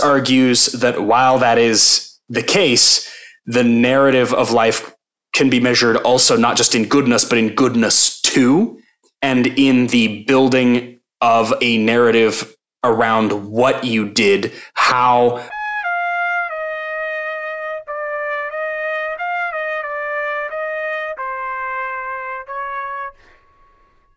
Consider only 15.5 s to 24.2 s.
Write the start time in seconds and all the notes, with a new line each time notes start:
15.50 G#5
15.83 F5
16.49 D#5
17.87 D5
18.50 D#5
19.18 F5
19.52 D#5
19.82 D5
20.49 D#5
21.17 C5
22.47 C#5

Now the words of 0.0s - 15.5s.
argues that while that is the case, the narrative of life can be measured also not just in goodness, but in goodness too, and in the building of a narrative around what you did, how,